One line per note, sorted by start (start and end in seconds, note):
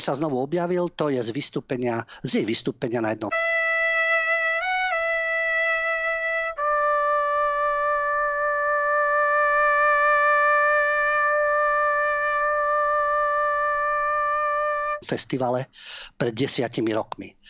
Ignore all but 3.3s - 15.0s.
3.31 4.61 E5
4.61 4.91 F#5
4.91 6.54 E5
6.56 15.02 D5